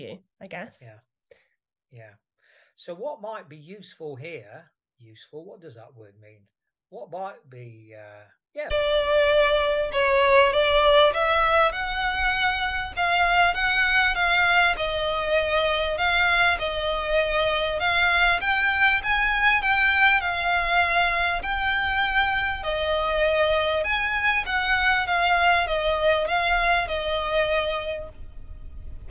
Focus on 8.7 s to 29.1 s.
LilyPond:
\new Staff \with { instrumentName = "violin" } { \time 4/4 \tempo 4 = 99 d''2 cis''4 d''4 | e''4 fis''2 f''4 | fis''4 f''4 dis''2 | f''4 dis''2 f''4 |
g''4 gis''4 g''4 f''4~ | f''4 g''2 dis''4~ | dis''4 gis''4 fis''4 f''4 | dis''4 f''4 dis''2 | }